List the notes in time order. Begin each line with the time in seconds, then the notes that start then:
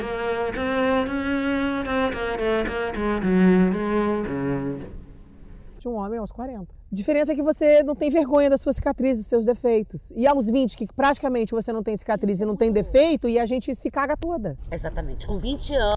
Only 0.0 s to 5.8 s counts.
0.00 A#3
0.56 C4
1.06 C#4
1.85 C4
2.12 A#3
2.38 A3
2.67 A#3
2.95 G#3
3.22 F#3
3.72 G#3
4.26 C#3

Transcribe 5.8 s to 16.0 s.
de um homem aos 40. A diferença é que você não tem vergonha das suas cicatrizes, dos seus defeitos. E aos 20, que praticamente você não tem cicatriz e não tem defeito, e a gente se caga toda. Exatamente. Com 20 anos.